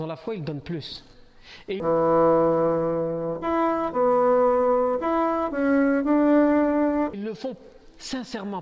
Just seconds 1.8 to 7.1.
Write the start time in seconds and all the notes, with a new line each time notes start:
1.80 E3
3.41 E4
3.92 B3
5.00 E4
5.51 C#4
6.04 D4